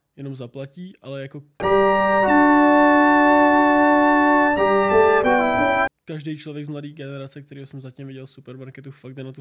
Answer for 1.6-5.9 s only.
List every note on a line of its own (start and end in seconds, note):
1.60 2.26 G3
1.60 2.22 G4
1.60 5.87 D5
1.60 2.27 A#5
2.22 4.56 D4
2.22 4.53 F#4
2.22 4.56 A5
4.56 4.89 G3
4.56 5.24 G4
4.56 4.89 A#5
4.90 5.23 A3
4.90 5.22 A5
5.23 5.56 B3
5.23 5.39 F#4
5.23 5.87 G5
5.39 5.87 E4
5.57 5.87 C#4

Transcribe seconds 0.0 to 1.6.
jenom zaplatí, ale jako